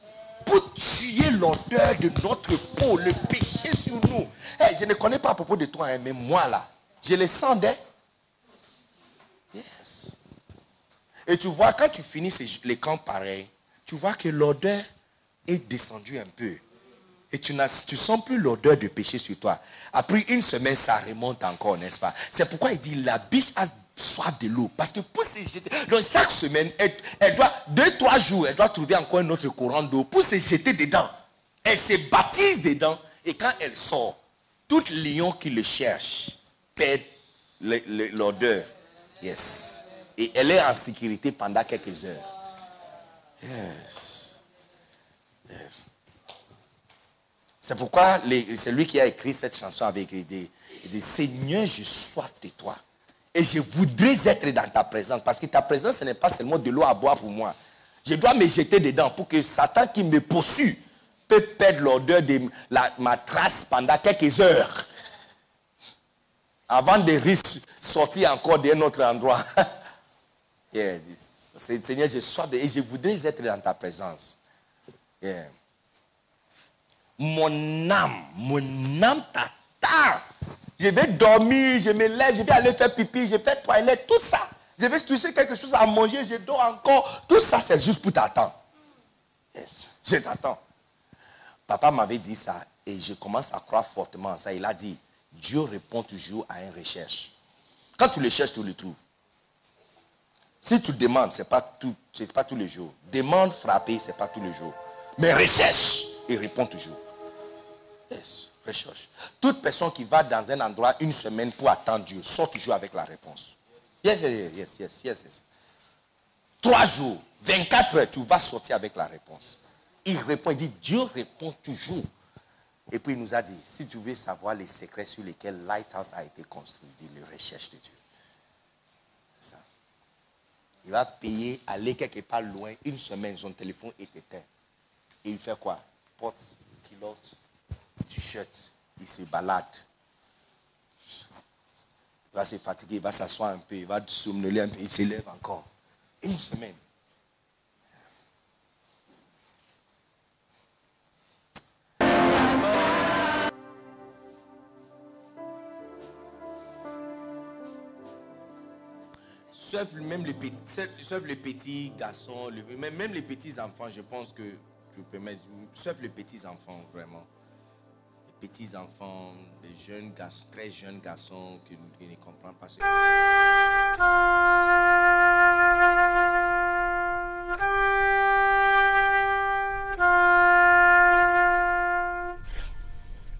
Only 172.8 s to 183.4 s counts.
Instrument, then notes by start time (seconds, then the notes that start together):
oboe
172.80 G4
173.97 F4
177.58 G4
179.97 F4